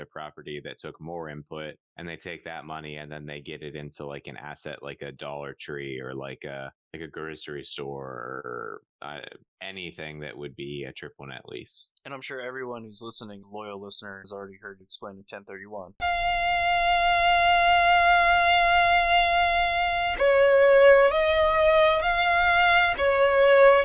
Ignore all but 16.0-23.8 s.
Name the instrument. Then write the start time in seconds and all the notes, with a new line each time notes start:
violin
16.00 F5
20.18 C#5
21.11 D#5
22.02 F5
22.97 C#5